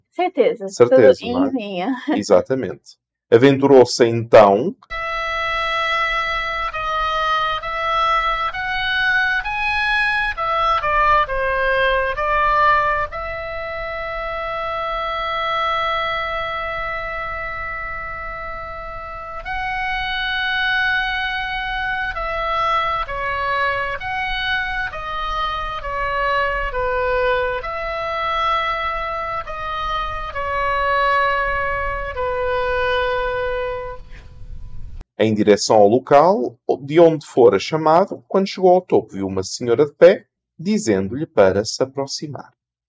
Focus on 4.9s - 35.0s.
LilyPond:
\new Staff \with { instrumentName = "oboe" } { \time 4/4 \tempo 4 = 66 e''2 dis''4 e''4 | fis''4 gis''4 e''8 d''8 c''4 | d''4 e''2.~ | e''1 |
fis''2. e''4 | cis''4 fis''4 dis''4 cis''4 | b'4 e''2 dis''4 | cis''2 b'2 | }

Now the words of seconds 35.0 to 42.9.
em direção ao local de onde fora chamado. Quando chegou ao topo, viu uma senhora de pé, dizendo-lhe para se aproximar.